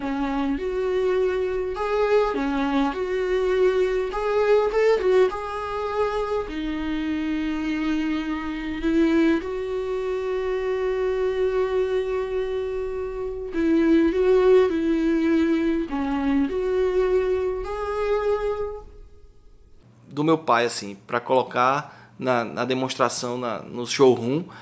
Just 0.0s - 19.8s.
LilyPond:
\new Staff \with { instrumentName = "viola" } { \time 4/4 \tempo 4 = 102 cis'4 fis'2 gis'4 | cis'4 fis'2 gis'4 | a'8 fis'8 gis'2 dis'4~ | dis'2. e'4 |
fis'1~ | fis'2. e'4 | fis'4 e'2 cis'4 | fis'2 gis'2 | }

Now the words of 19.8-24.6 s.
do meu pai, assim, para colocar na, na demonstração na, no showroom.